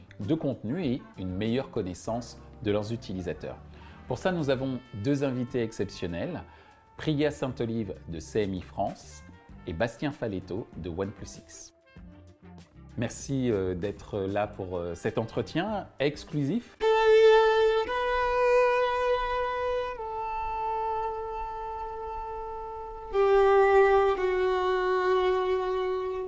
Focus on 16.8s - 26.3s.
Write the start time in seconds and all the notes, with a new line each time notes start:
16.81 A4
17.86 B4
19.96 A4
23.12 G4
24.17 F#4